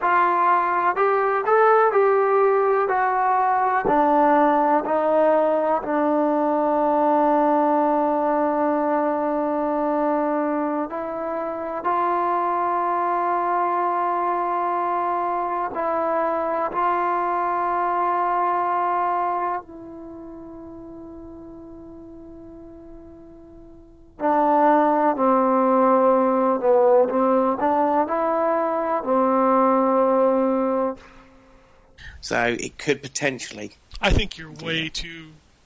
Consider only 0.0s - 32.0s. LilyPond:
\new Staff \with { instrumentName = "trombone" } { \time 4/4 \tempo 4 = 62 f'4 g'8 a'8 g'4 fis'4 | d'4 dis'4 d'2~ | d'2.~ d'16 e'8.~ | e'16 f'2.~ f'8.~ |
f'16 e'4 f'2~ f'8.~ | f'16 e'2.~ e'8.~ | e'4 d'4 c'4. b8 | c'8 d'8 e'4 c'2 | }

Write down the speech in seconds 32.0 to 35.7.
So it could potentially. I think you're way too